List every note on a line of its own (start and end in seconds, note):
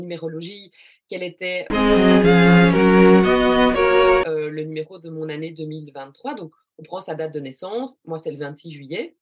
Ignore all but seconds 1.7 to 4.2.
1.70 1.95 G#3
1.70 2.21 C4
1.70 2.73 G#4
1.70 2.23 D#5
1.96 2.21 F#3
2.21 2.74 F3
2.21 3.23 C#4
2.21 2.71 F5
2.71 3.25 F#3
2.71 3.74 F#4
2.71 3.22 A#4
3.23 3.74 B3
3.23 3.73 B3
3.23 3.74 D#5
3.73 4.23 A#3
3.73 4.23 F#4
3.73 4.23 A#4
3.73 4.23 C#5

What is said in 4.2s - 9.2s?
euh, le numéro de mon année 2023. Donc, on prend sa date de naissance. Moi, c'est le 26 juillet.